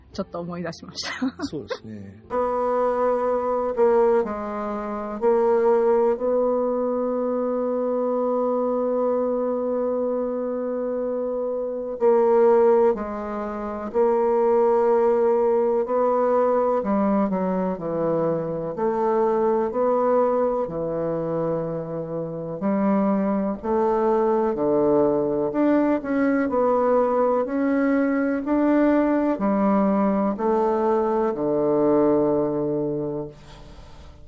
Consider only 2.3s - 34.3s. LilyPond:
\new Staff \with { instrumentName = "bassoon" } { \time 4/4 \tempo 4 = 62 b4. ais8 gis4 ais4 | b1~ | b2 ais4 gis4 | ais2 b4 g8 fis8 |
e4 a4 b4 e4~ | e4 g4 a4 d4 | d'8 cis'8 b4 cis'4 d'4 | g4 a4 d2 | }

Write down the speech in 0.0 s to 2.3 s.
ちょっと思い出しました。そうですね。